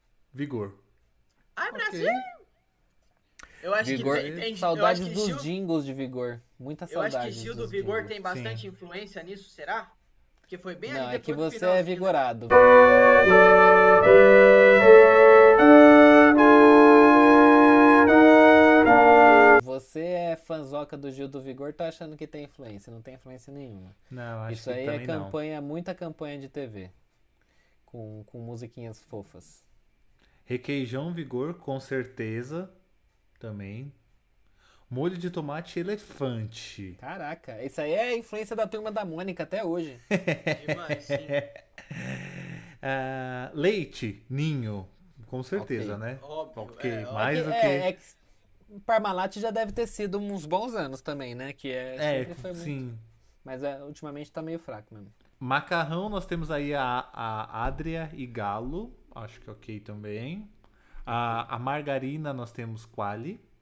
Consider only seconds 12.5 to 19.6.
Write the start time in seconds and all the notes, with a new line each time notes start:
12.50 B3 F#4 B4 D5
12.87 C#5
13.24 F#3 A4 D5
14.01 G3 B4 E5
14.78 A3 A4 C#5
15.57 D4 D5 F#5
16.34 F4 A4 G#5
17.12 A#4
18.07 D#4 F#5
18.85 A#3 D4 F5
19.26 G#4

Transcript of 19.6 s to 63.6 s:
Você é fanzoca do Gil do Vigor, tá achando que tem influência. Não tem influência nenhuma. Não, acho Isso que aí é também não. campanha, muita campanha de TV. Com, com musiquinhas fofas. Requeijão Vigor, com certeza. Também. Molho de tomate elefante. Caraca, isso aí é a influência da turma da Mônica até hoje. Demais, sim. Ah, leite, ninho. Com certeza, Ok. né? Óbvio, Ok, é, mais é do que, que. é, é Parmalat já deve ter sido uns bons anos também, né? Que é, É, foi muito- sim. Mas é, ultimamente tá meio fraco mesmo. Macarrão, nós temos aí a, a Adria e Galo. Acho que ok também. A, a margarina, nós temos Quali.